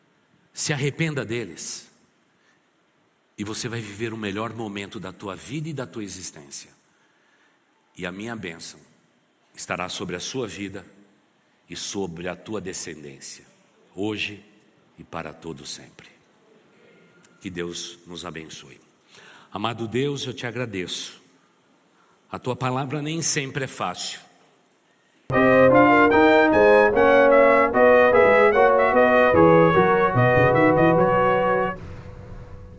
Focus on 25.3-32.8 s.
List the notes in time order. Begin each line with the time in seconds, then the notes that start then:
25.30 C4 G4 C5 D#5
25.70 D4 F4 F5
25.89 A#4
26.10 D#4 G5
26.51 G#3 C5 G#5
26.89 A#3 C#4 C#5 F#5
27.30 E5
27.71 B3 F#4 B4 D#5
28.11 A#3 G#4 E5
28.24 G#3
28.51 A#3 F#4 C#5 F#5
28.77 E5
28.92 B3 B4 D#5
29.33 E3 G#4 C#5
29.72 F#3 F#4 A#4
30.14 B2 B4 D#5
30.36 C#3
30.53 D#3 E5
30.76 E3 D#5
30.95 F#3 C#5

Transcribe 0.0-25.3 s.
Se arrependa deles. E você vai viver o melhor momento da tua vida e da tua existência. E a minha bênção estará sobre a sua vida e sobre a tua descendência, hoje e para todo sempre. Que Deus nos abençoe. Amado Deus, eu te agradeço. A tua palavra nem sempre é fácil.